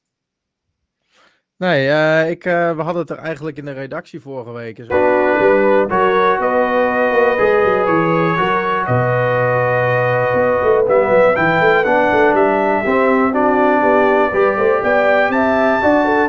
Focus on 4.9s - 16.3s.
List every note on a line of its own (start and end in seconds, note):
4.90 5.37 B3
4.90 5.89 D4
4.90 5.39 F#4
4.90 5.88 B4
5.39 5.89 G3
5.39 5.89 B4
5.89 6.39 F#3
5.89 7.38 F#4
5.89 6.39 A#4
5.89 6.39 C#5
6.39 7.11 B3
6.39 8.38 B4
6.39 7.86 D#5
7.11 7.36 A#3
7.38 7.64 G#3
7.38 8.37 G#4
7.64 7.87 F#3
7.86 8.37 E3
7.86 8.85 C#5
8.37 8.88 F#3
8.37 10.85 F#4
8.37 8.86 A#4
8.86 10.33 B2
8.86 12.82 B4
8.86 10.84 D#5
10.33 10.58 B3
10.62 10.87 A3
10.86 11.09 G3
10.86 11.35 B3
10.86 11.35 E5
11.09 11.34 F#3
11.35 11.60 E3
11.35 11.84 E4
11.35 11.84 G5
11.60 11.85 A3
11.84 12.10 B3
11.84 12.85 D4
11.84 12.34 F#5
12.11 12.33 A3
12.33 12.82 G3
12.33 13.33 E5
12.82 13.82 C4
12.82 13.32 C4
12.82 13.31 G4
13.31 14.31 D4
13.31 13.80 F#4
13.31 14.82 D5
13.80 14.31 B3
13.80 14.30 G4
14.32 14.57 G3
14.32 15.81 G4
14.32 14.57 B4
14.57 14.81 A3
14.57 14.82 C5
14.82 15.29 B3
14.82 15.31 D5
14.82 15.31 G5
15.29 15.78 C4
15.29 15.82 E5
15.29 16.28 A5
15.81 16.28 D4
15.81 16.28 F#4
15.81 16.05 D5
16.05 16.28 A4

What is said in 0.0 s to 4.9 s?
Nee, eh, ik, eh, we hadden het er eigenlijk in de redactie vorige week eens